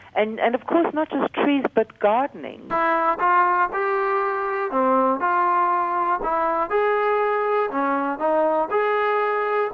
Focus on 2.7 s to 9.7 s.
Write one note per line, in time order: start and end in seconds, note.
2.70 3.18 E4
3.19 3.69 F4
3.72 4.71 G4
4.71 5.20 C4
5.20 6.20 F4
6.22 6.70 E4
6.70 7.70 G#4
7.71 8.18 C#4
8.18 8.68 D#4
8.70 9.70 G#4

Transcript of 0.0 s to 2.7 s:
And, and of course, not just trees, but gardening.